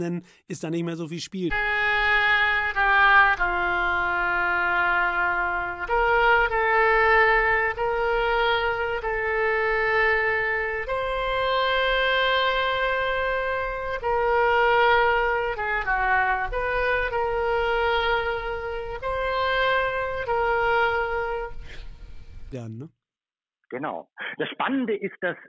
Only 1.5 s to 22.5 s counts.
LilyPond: \new Staff \with { instrumentName = "oboe" } { \time 4/4 \tempo 4 = 96 gis'2 g'4 f'4~ | f'2. ais'4 | a'2 ais'2 | a'2. c''4~ |
c''1 | ais'2~ ais'8 gis'8 fis'4 | b'4 ais'2. | c''2 ais'2 | }